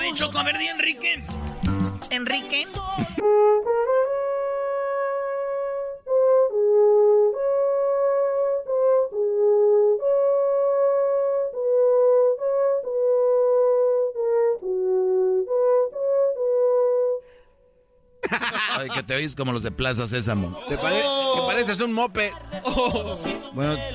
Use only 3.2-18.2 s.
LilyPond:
\new Staff \with { instrumentName = "horn" } { \time 4/4 \tempo 4 = 137 gis'4 ais'8 c''8 cis''2~ | cis''2~ cis''8 c''4 gis'8~ | gis'4. cis''2~ cis''8~ | cis''8 c''4 gis'2 cis''8~ |
cis''2. b'4~ | b'4 cis''4 b'2~ | b'4 ais'4 fis'2 | b'4 cis''4 b'2 | }